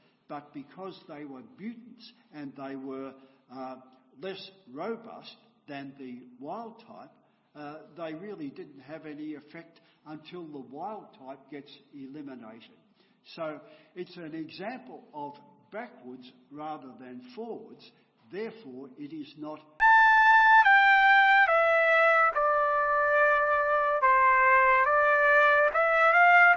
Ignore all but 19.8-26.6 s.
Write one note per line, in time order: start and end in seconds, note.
19.80 20.64 A5
20.64 21.47 G5
21.47 22.32 E5
22.34 24.01 D5
24.01 24.85 C5
24.85 25.70 D5
25.73 26.13 E5
26.13 26.55 F5